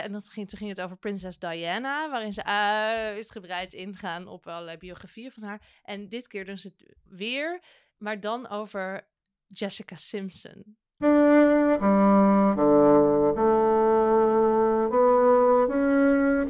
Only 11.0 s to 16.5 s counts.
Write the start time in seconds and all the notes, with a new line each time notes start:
11.01 D4
11.80 G3
12.55 D3
13.35 A3
14.90 B3
15.68 C#4